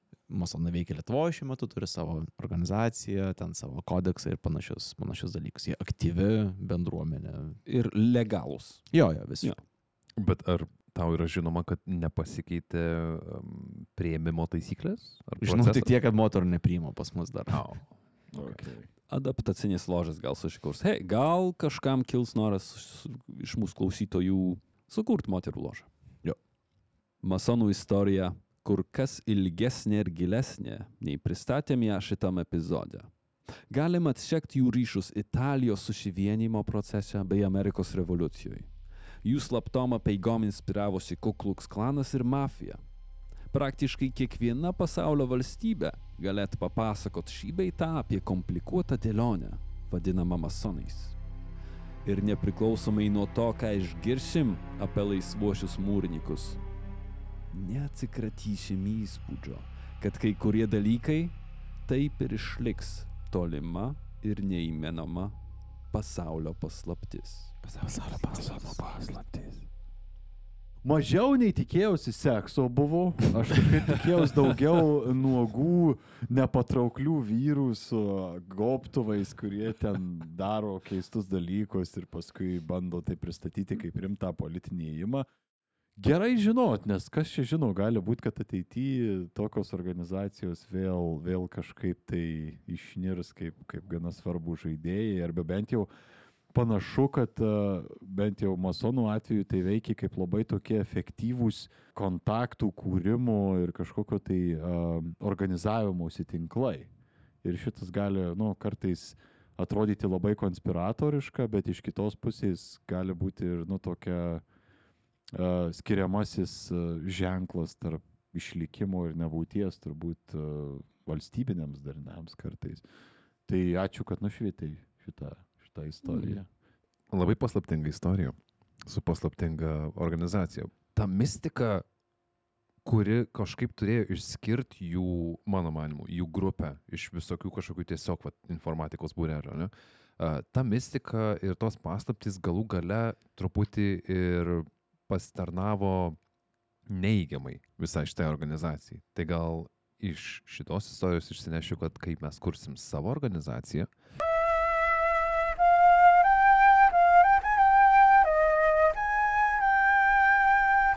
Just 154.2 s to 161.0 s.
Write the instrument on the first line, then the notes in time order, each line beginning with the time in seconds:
flute
154.20 E5
155.57 F5
156.23 G5
156.92 F5
157.23 G5
157.42 G#5
157.58 G5
158.24 D#5
158.95 G#5
159.60 G5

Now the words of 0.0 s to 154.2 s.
masonai veikia Lietuvoje šiuo metu, turi savo organizaciją, ten savo kodeksą ir panašius, panašius dalykus. Jie aktyvi bendruomenė. Ir legalūs. Jo, jo, visi. Jo. Bet ar tau yra žinoma, kad nepasikeitė prieimimo taisyklės? Žinau tik tiek, kad moterų nepriima pas mus dar. Au. Okay. Adaptacinės ložės gal susikurs. Hei, gal kažkam kils noras iš mūsų klausytojų sukurti moterų ložą. Jo. Masonų istorija kur kas ilgesnė ir gilesnė, nei pristatėm ją šitam epizode. Galima atsekti jų ryšius Italijos susivienimo procese bei Amerikos revoliucijoje. Jų slaptom apeigom inspiravosi Kuklux klanas ir mafija. Praktiškai kiekviena pasaulio valstybė galėtų papasakot šį bei tą apie komplikuotą dėlionę, vadinamą masonais. Ir nepriklausomai nuo to, ką išgiršim apie laisvuosius mūrininkus, neatsikratysim įspūdžio, kad kai kurie dalykai taip ir išliks tolima ir neįmenama pasaulio paslaptis. Pasaulio paslaptis. Mažiau nei tikėjausi sekso buvo, aš tikėjausi daugiau nuogų, nepatrauklių vyrų su gobtuvais, kurie ten daro keistus dalykus ir paskui bando tai pristatyti kaip rimtą politinį įėjimą. Gerai žinot, nes kas čia žino, gali būti, kad ateityje tokios organizacijos vėl, vėl kažkaip tai išnirs kaip, kaip gana svarbų žaidėjai, arba bent jau panašu, kad e, bent jau masonų atveju tai veikia kaip labai tokie efektyvūs kontaktų kūrimo ir kažkokio tai uh, organizavimosi tinklai. Ir šitas gali, nu, kartais atrodyti labai konspiratoriška, bet iš kitos pusės gali būti ir, nu, tokia skiriamasis uh, ženklas tarp išlikimo ir nebūties turbūt uh, valstybinėms dariniams kartais. Tai ačiū, kad nušvietai šitą, šitą istoriją. Labai paslaptinga istorija su paslaptinga organizacija. Ta mistika, kuri kažkaip turėjo išskirti jų, mano manimu, jų grupę iš visokių kažkokių tiesiog vat, informatikos būrelio. Ne? Ta mistika ir tos paslaptys galų gale truputį ir pasitarnavo neigiamai visai šitai organizacijai. Tai gal iš šitos istorijos išsinešiu, kad kai mes kursim savo organizaciją,